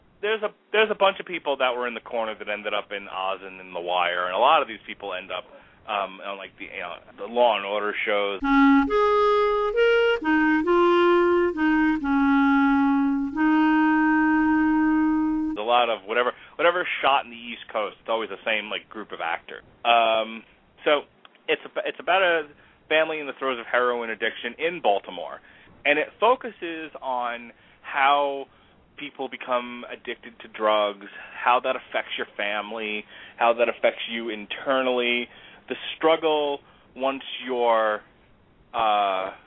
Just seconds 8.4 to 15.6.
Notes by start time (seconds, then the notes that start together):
8.42 C#4
8.87 G#4
9.73 A#4
10.21 D#4
10.63 F4
11.53 D#4
12.00 C#4
13.33 D#4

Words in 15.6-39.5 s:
A lot of whatever whatever shot in the East Coast. It's always the same like group of actors. Um, so it's a, it's about a family in the throes of heroin addiction in Baltimore, and it focuses on how people become addicted to drugs, how that affects your family, how that affects you internally, the struggle once you're uh,